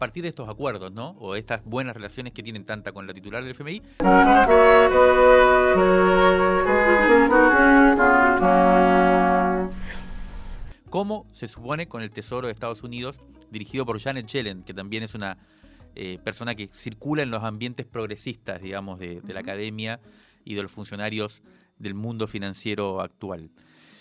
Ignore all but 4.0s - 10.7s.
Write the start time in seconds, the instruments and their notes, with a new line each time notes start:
4.00 bassoon F#3, clarinet C#4, oboe A#4, flute F#5
4.23 bassoon G#3, oboe B4
4.34 oboe C5
4.45 bassoon A#3, clarinet F#4, oboe C#5, flute E5
4.89 bassoon B3, oboe B4, flute D#5
5.74 bassoon F#3, oboe A#4, flute C#5
6.64 bassoon G#3, oboe G#4, flute B4
6.85 clarinet F4
6.98 clarinet D#4
7.06 bassoon A#3, clarinet C#4, flute A#4
7.28 bassoon B3, clarinet D#4, oboe F#4
7.49 clarinet C#4, bassoon C#4, flute G#4
7.95 bassoon C#3, clarinet B3, oboe F4
8.17 flute F#4
8.37 bassoon F#3, clarinet A#3, oboe C#4